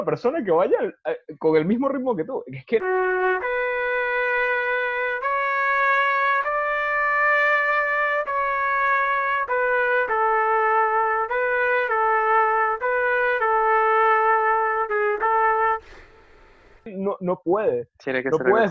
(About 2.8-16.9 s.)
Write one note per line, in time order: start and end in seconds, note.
2.80 3.41 F#4
3.41 5.22 B4
5.22 6.43 C#5
6.44 8.25 D5
8.26 9.47 C#5
9.48 10.08 B4
10.09 11.29 A4
11.29 11.89 B4
11.89 12.79 A4
12.81 13.40 B4
13.40 14.89 A4
14.89 15.19 G#4
15.20 15.81 A4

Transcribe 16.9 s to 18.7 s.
no, no puedes. no puedes